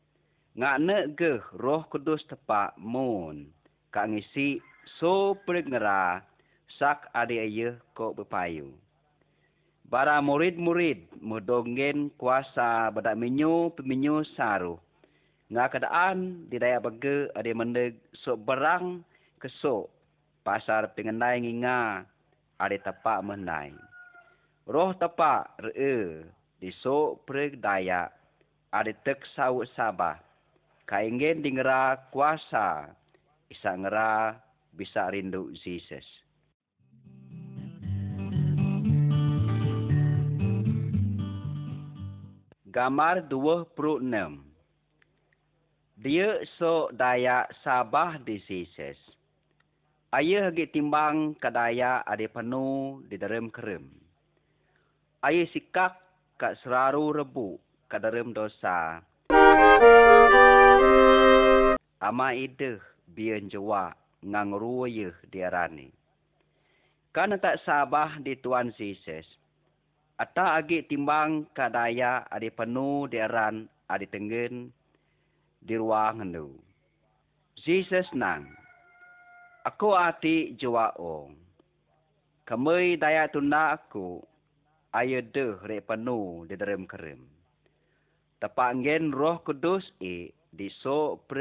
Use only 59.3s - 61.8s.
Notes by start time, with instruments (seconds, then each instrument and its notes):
59.30 bassoon D#4, clarinet G4, oboe A#4, flute G5
59.57 clarinet G#4, oboe C5
59.79 bassoon A#3, clarinet A#4, oboe D5, flute F5
60.05 clarinet G#4
60.27 bassoon B3, clarinet G4, flute G5
60.77 bassoon C4, oboe C5, flute D#5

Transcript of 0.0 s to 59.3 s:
Nga ne ge roh kudus tepak mun, ka ngisi so perik ngara sak adi aye ko bepayu. Bara murid-murid mudongen kuasa badak minyu peminyu saru. Nga keadaan di daya bege adi mendeg so berang kesok pasar pengendai nginga ada tapak menai. Roh tapak re di sok preg daya ada tek sawut sabah. Kaingen dingera kuasa isa ngera bisa rindu Jesus. Gambar 26 Dia sok daya sabah di Jesus. Ayah lagi timbang kadaya ada penuh di dalam kerem. Ayah sikak kat seraru rebu kat dalam dosa.